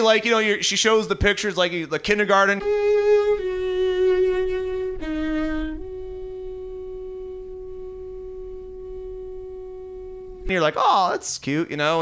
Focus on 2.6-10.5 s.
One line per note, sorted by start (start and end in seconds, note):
2.60 3.38 G#4
3.38 4.96 F#4
5.01 5.77 D#4
5.77 10.49 F#4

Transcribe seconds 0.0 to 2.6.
Like, you know, she shows the pictures, like the kindergarten.